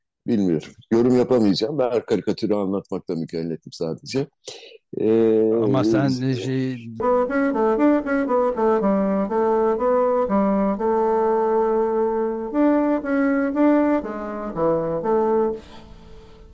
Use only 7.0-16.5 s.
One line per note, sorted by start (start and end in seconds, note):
7.00 7.25 B3
7.28 7.53 C#4
7.53 7.77 A3
7.77 8.02 D4
8.05 8.26 C#4
8.26 8.51 B3
8.55 8.80 A3
8.80 9.28 G3
9.28 9.77 A3
9.77 10.27 B3
10.28 10.77 G3
10.77 12.51 A3
12.51 13.01 D4
13.02 13.52 C#4
13.53 14.02 D4
14.02 14.52 G#3
14.54 15.02 E3
15.02 15.52 A3